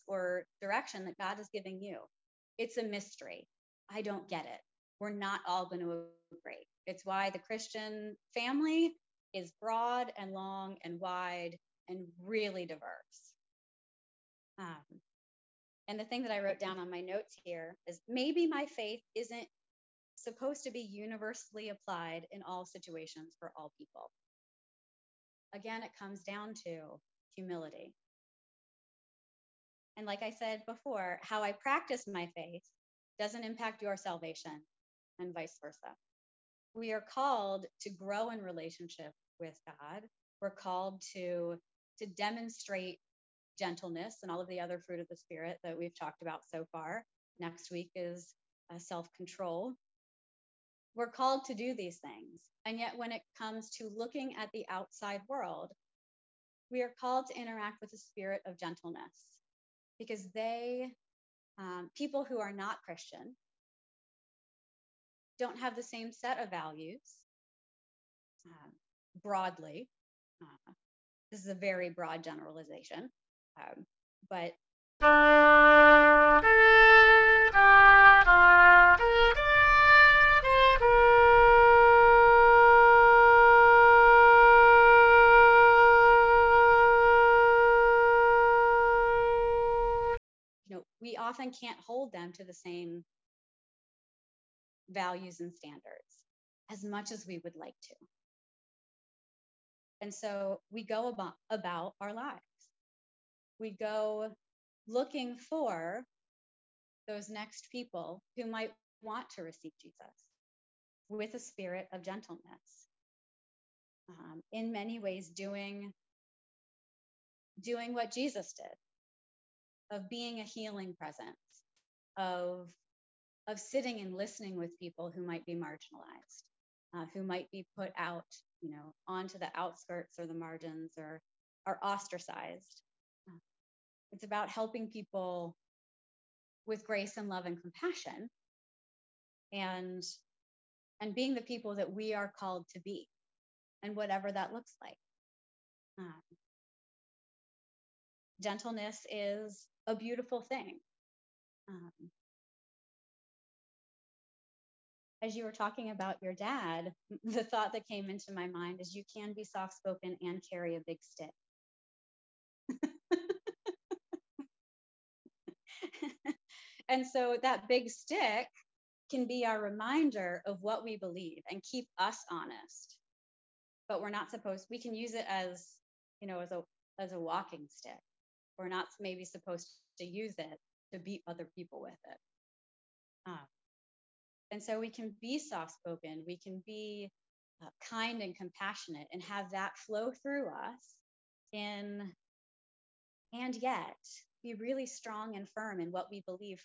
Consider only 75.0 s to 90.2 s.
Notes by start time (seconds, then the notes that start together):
75.01 D4
76.42 A4
77.53 G4
78.25 F4
78.98 A#4
79.35 D5
80.42 C5
80.80 A#4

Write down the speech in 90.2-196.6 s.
you know, we often can't hold them to the same values and standards as much as we would like to. And so we go about, about our lives. We go looking for those next people who might want to receive Jesus with a spirit of gentleness. Um, in many ways, doing doing what Jesus did, of being a healing presence, of, of sitting and listening with people who might be marginalized. uh, who might be put out, you know, onto the outskirts or the margins or are ostracized. Uh, it's about helping people with grace and love and compassion and and being the people that we are called to be and whatever that looks like. Um, gentleness is a beautiful thing. Um, as you were talking about your dad the thought that came into my mind is you can be soft spoken and carry a big stick. And so that big stick can be our reminder of what we believe and keep us honest. But we're not supposed, we can use it as, you know, as a as a walking stick. We're not maybe supposed to use it to beat other people with it. Um, and so we can be soft spoken, we can be uh, kind and compassionate and have that flow through us in, and yet be really strong and firm in what we believe